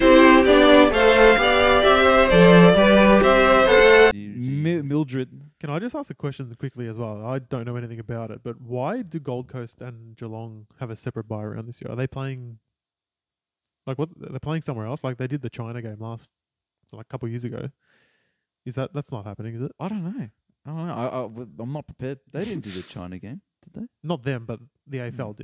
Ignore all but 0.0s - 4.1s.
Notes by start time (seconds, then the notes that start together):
0.00 C4 E4 G4 C5
0.45 B3 D4 D5
0.90 A3 A4 C5 F5
1.36 B3 G4 D5
1.83 C4 E5
2.03 C5
2.29 F3 A4 D5
2.74 G3 G4 B4
3.22 C4 C5 E5
3.66 B3 A4 F#5
3.79 A3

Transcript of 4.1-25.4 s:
Mi- Mildred. Can I just ask a question quickly as well? I don't know anything about it, but why do Gold Coast and Geelong have a separate buy round this year? Are they playing like what? They're playing somewhere else. Like they did the China game last like a couple years ago. Is that that's not happening? Is it? I don't know. I don't know. I, I, I'm not prepared. They didn't do the China game, did they? Not them, but the AFL hmm.